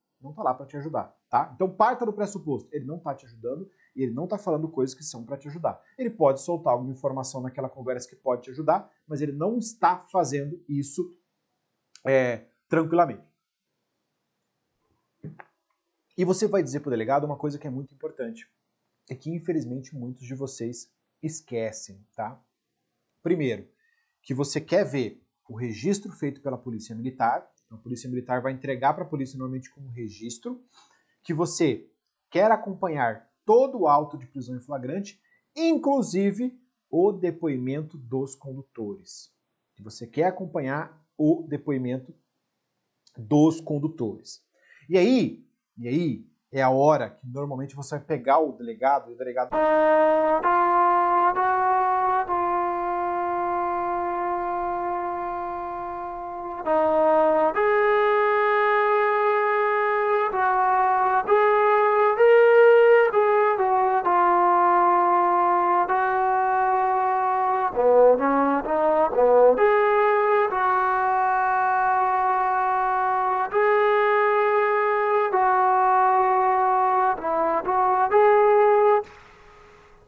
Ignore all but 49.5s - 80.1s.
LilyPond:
\new Staff \with { instrumentName = "trombone" } { \time 4/4 \tempo 4 = 65 dis'4 f'4 fis'4 f'4~ | f'2.~ f'8. dis'16~ | dis'8. gis'2. fis'16~ | fis'8. gis'4 ais'4 gis'8 fis'8 f'16~ |
f'4.~ f'16 fis'2 b16~ | b16 cis'8 dis'8 b8 gis'4 fis'4~ fis'16~ | fis'2 gis'2 | fis'2 e'8 fis'8 gis'4 | }